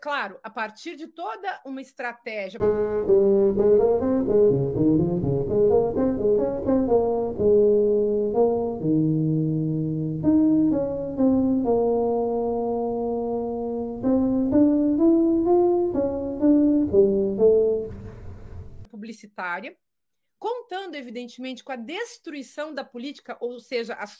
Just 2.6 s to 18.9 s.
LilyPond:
\new Staff \with { instrumentName = "tuba" } { \time 4/4 \tempo 4 = 126 gis4 g4 gis8 ais8 c'8 gis8 | cis8 dis8 f8 cis8 gis8 ais8 c'8 gis8 | cis'8 c'8 ais4 gis2 | ais4 dis2. |
dis'4 cis'4 c'4 ais4~ | ais1 | c'4 d'4 e'4 f'4 | cis'4 d'4 g4 a4 | }